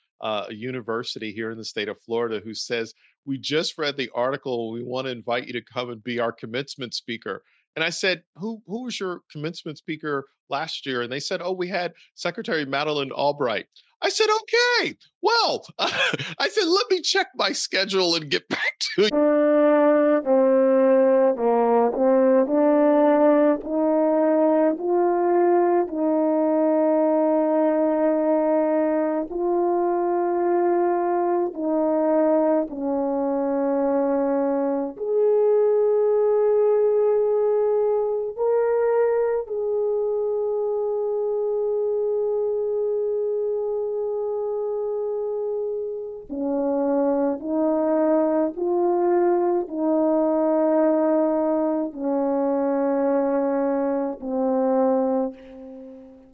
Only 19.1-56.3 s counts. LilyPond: \new Staff \with { instrumentName = "horn" } { \time 4/4 \tempo 4 = 53 d'4 c'4 ais8 c'8 d'4 | dis'4 f'4 dis'2~ | dis'4 f'2 dis'4 | cis'2 gis'2~ |
gis'4 ais'4 gis'2~ | gis'1 | cis'4 dis'4 f'4 dis'4~ | dis'4 cis'2 c'4 | }